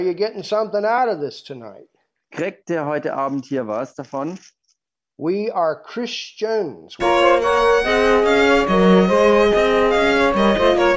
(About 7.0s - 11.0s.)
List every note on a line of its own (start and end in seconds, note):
7.00 7.85 A#3
7.00 7.41 F4
7.00 7.21 A#4
7.00 7.40 C#5
7.21 7.41 C5
7.41 7.83 A#4
7.41 7.83 C#5
7.41 8.24 F#5
7.83 8.24 C4
7.83 8.68 G#4
7.83 8.46 D#5
8.24 8.66 C#4
8.24 8.66 F5
8.47 9.06 C#5
8.67 9.09 F#3
8.67 9.08 A#4
8.67 9.90 D#5
9.06 9.51 G#3
9.06 10.34 G#4
9.06 9.48 C5
9.53 9.95 C4
9.53 10.16 D#5
9.90 10.34 C#4
9.90 10.32 F5
10.16 10.56 C#5
10.34 10.55 G3
10.34 10.57 A#4
10.34 10.78 D#5
10.56 10.75 A3
10.56 10.97 F4
10.56 10.75 C5
10.75 10.96 A#3
10.75 10.96 A#4
10.75 10.97 C#5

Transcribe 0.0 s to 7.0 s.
you getting something out of this tonight? Kriegt ihr heute Abend hier was davon? We are Christians.